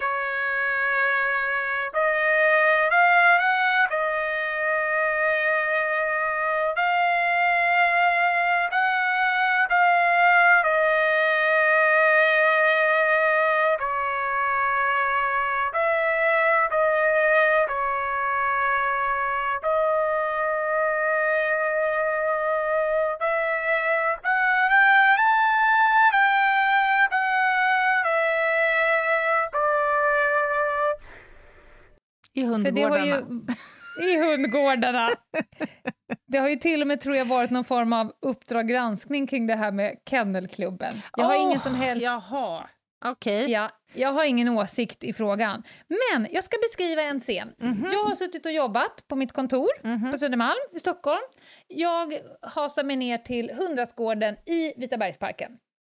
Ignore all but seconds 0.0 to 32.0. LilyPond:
\new Staff \with { instrumentName = "trumpet" } { \time 4/4 \tempo 4 = 62 cis''2 dis''4 f''8 fis''8 | dis''2. f''4~ | f''4 fis''4 f''4 dis''4~ | dis''2~ dis''16 cis''4.~ cis''16~ |
cis''16 e''4 dis''4 cis''4.~ cis''16~ | cis''16 dis''2.~ dis''8. | e''4 fis''8 g''8 a''4 g''4 | fis''4 e''4. d''4. | }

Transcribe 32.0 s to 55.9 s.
I hundgårdarna. har ju, I hundgårdarna. Det har ju till och med, tror jag, varit någon form av Uppdrag granskning kring det här med kennelklubben. Jag har ingen som helst... Jaha, okej. Ja, jag har ingen åsikt i frågan. Men jag ska beskriva en scen. Mhm. Jag har suttit och jobbat på mitt kontor på Södermalm i Stockholm. Jag hasar mig ner till Hundrastgården i Vitabergsparken.